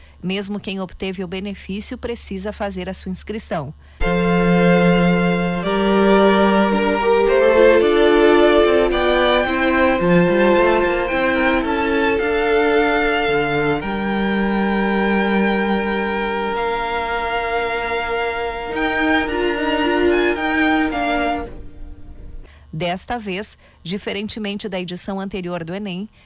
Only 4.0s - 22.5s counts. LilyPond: <<
  \new Staff \with { instrumentName = "violin" } { \time 4/4 \tempo 4 = 110 f''2. d''4~ | d''4 ais'4 c''4 d''4~ | d''4 g''2 a''4~ | a''4 g''4 a''4 f''4~ |
f''2 g''2~ | g''2. f''4~ | f''2. g''4 | ais''4. gis''8 g''4 f''4 | }
  \new Staff \with { instrumentName = "violin" } { \time 4/4 c''2. ais'4~ | ais'2~ ais'16 a'4.~ a'16~ | a'4 d''4 c''2~ | c''4. ais'8 a'2~ |
a'2 ais'2~ | ais'1~ | ais'1~ | ais'1 | }
  \new Staff \with { instrumentName = "viola" } { \time 4/4 a'2. g'4~ | g'4 d'8 g'4 f'4.~ | f'2 e'4 f'4~ | f'4 e'2 d'4~ |
d'1~ | d'1~ | d'2. dis'4 | f'8 dis'8 f'4 dis'4 d'4 | }
  \new Staff \with { instrumentName = "cello" } { \time 4/4 f2. g4~ | g2 a4 d'4~ | d'8 c'8 b4 c'4 f8 g8 | a8 ais8 c'4 cis'4 d'4~ |
d'4 d4 g2~ | g2. ais4~ | ais2. dis'4 | d'2 dis'4 ais4 | }
>>